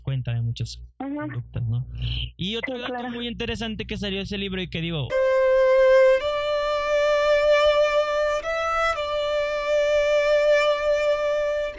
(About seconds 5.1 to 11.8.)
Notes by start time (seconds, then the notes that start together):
5.10 C5
6.20 D5
8.42 E5
8.95 D5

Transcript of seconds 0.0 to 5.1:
cuenta de muchas Ujú. conductas, ¿no? Y otro Sí, dato claro. muy interesante que salió de ese libro y que digo,